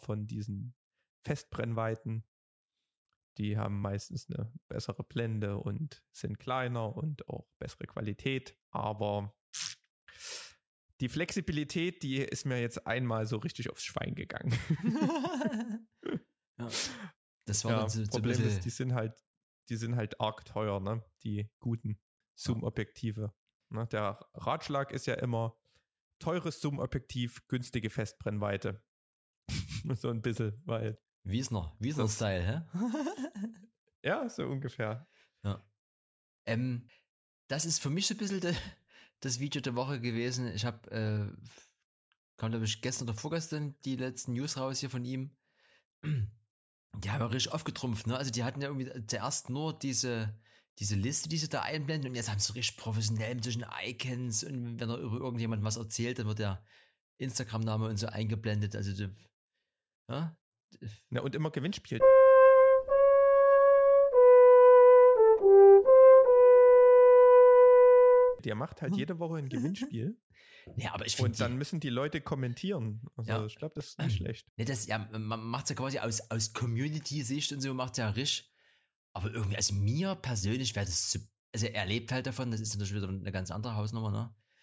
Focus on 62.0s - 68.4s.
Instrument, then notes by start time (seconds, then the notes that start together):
horn
62.00 C5
62.88 C#5
64.12 B4
65.16 A4
65.40 G4
65.84 C5
66.24 B4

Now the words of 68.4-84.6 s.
Der macht halt jede Woche ein Gewinnspiel. ja, aber ich Und dann müssen die Leute kommentieren. Also ja. ich glaube, das ist nicht schlecht. Ne, das, ja, man macht es ja quasi aus, aus Community-Sicht und so, macht ja richtig. Aber irgendwie, also mir persönlich wäre das zu, also er lebt halt davon, das ist natürlich wieder eine ganz andere Hausnummer, ne?